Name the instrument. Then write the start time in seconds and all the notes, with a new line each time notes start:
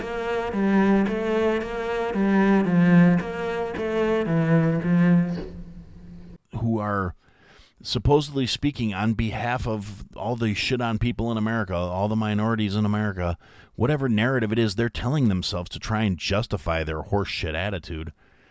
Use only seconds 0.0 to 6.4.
cello
0.00 A#3
0.52 G3
1.08 A3
1.61 A#3
2.13 G3
2.64 F3
3.20 A#3
3.77 A3
4.25 E3
4.83 F3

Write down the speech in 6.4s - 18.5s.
who are supposedly speaking on behalf of all the shit on people in America, all the minorities in America, whatever narrative it is they're telling themselves to try and justify their horseshit attitude.